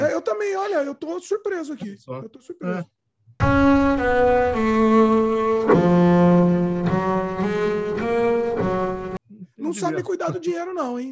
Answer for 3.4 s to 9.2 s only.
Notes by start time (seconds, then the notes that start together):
3.40 C#4
3.98 B3
4.54 A3
5.72 F3
6.89 F#3
7.42 G#3
8.00 A#3
8.60 F#3